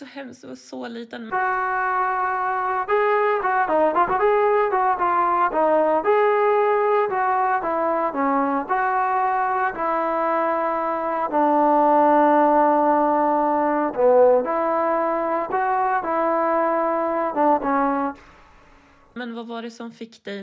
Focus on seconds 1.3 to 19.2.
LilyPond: \new Staff \with { instrumentName = "trombone" } { \time 4/4 \tempo 4 = 114 fis'2. gis'4 | fis'8 dis'8 f'16 fis'16 gis'4 fis'8 f'4 | dis'4 gis'2 fis'4 | e'4 cis'4 fis'2 |
e'2. d'4~ | d'1 | b4 e'2 fis'4 | e'2~ e'8 d'8 cis'4 | }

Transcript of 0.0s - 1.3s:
hemskt, du var så liten.